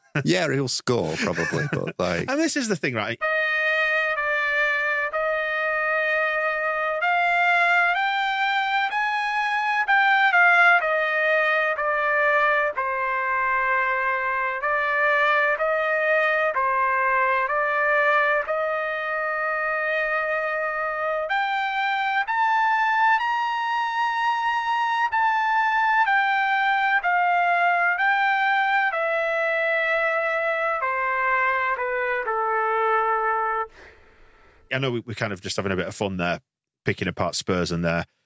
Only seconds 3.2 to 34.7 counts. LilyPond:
\new Staff \with { instrumentName = "trumpet" } { \time 4/4 \tempo 4 = 63 dis''4 d''4 dis''2 | f''4 g''4 gis''4 g''8 f''8 | dis''4 d''4 c''2 | d''4 dis''4 c''4 d''4 |
dis''2. g''4 | a''4 ais''2 a''4 | g''4 f''4 g''4 e''4~ | e''4 c''4 b'8 a'4. | }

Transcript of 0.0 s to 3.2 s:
yeah, he'll score probably, but like, And this is the thing, right?